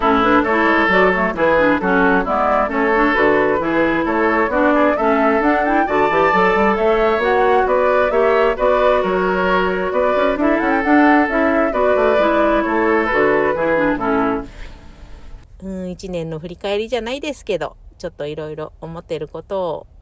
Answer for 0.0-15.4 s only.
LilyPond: <<
  \new Staff \with { instrumentName = "flute" } { \time 4/4 \tempo 4 = 133 a'8 b'8 cis''4 d''8 cis''8 b'4 | a'4 d''4 cis''4 b'4~ | b'4 cis''4 d''4 e''4 | fis''8 g''8 a''2 e''4 |
fis''4 d''4 e''4 d''4 | cis''2 d''4 e''8 fis''16 g''16 | fis''4 e''4 d''2 | cis''4 b'2 a'4 | }
  \new Staff \with { instrumentName = "oboe" } { \time 4/4 e'4 a'2 gis'4 | fis'4 e'4 a'2 | gis'4 a'4 fis'8 gis'8 a'4~ | a'4 d''2 cis''4~ |
cis''4 b'4 cis''4 b'4 | ais'2 b'4 a'4~ | a'2 b'2 | a'2 gis'4 e'4 | }
  \new Staff \with { instrumentName = "clarinet" } { \time 4/4 cis'8 d'8 e'4 fis'8 a8 e'8 d'8 | cis'4 b4 cis'8 d'8 fis'4 | e'2 d'4 cis'4 | d'8 e'8 fis'8 g'8 a'2 |
fis'2 g'4 fis'4~ | fis'2. e'4 | d'4 e'4 fis'4 e'4~ | e'4 fis'4 e'8 d'8 cis'4 | }
  \new Staff \with { instrumentName = "bassoon" } { \time 4/4 a,4 a8 gis8 fis4 e4 | fis4 gis4 a4 d4 | e4 a4 b4 a4 | d'4 d8 e8 fis8 g8 a4 |
ais4 b4 ais4 b4 | fis2 b8 cis'8 d'8 cis'8 | d'4 cis'4 b8 a8 gis4 | a4 d4 e4 a,4 | }
>>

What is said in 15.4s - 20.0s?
うん、一年の振り返りじゃないですけど、ちょっといろいろ思ってることを